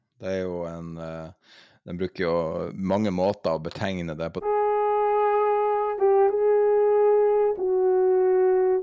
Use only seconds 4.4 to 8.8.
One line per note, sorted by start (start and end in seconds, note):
4.41 5.98 G#4
5.98 6.29 G4
6.29 7.55 G#4
7.58 8.82 F#4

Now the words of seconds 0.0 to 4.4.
Det er jo en uh, Den bruker jo mange måter å betegne det på.